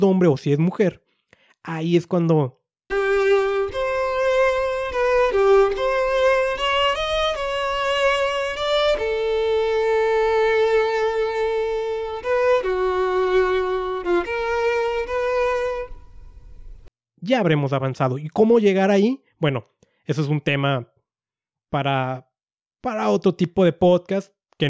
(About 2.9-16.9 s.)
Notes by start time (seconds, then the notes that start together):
2.90 G4
3.72 C5
4.92 B4
5.32 G4
5.76 C5
6.57 C#5
6.95 D#5
7.35 C#5
8.56 D5
8.98 A4
12.23 B4
12.63 F#4
14.04 F4
14.25 A#4
15.07 B4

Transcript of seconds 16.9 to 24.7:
ya habremos avanzado. ¿Y cómo llegar ahí? Bueno, eso es un tema para, para otro tipo de podcast que